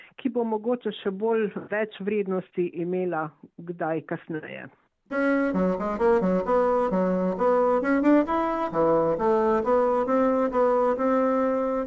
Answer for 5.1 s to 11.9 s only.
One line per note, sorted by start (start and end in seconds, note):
5.10 5.53 C#4
5.53 5.76 F#3
5.78 5.98 G#3
5.98 6.20 A#3
6.20 6.43 F#3
6.45 6.90 B3
6.90 7.35 F#3
7.37 7.81 B3
7.81 8.02 C#4
8.02 8.24 D4
8.26 8.71 E4
8.71 9.16 E3
9.18 9.63 A3
9.63 10.05 B3
10.05 10.51 C4
10.51 10.96 B3
10.96 11.86 C4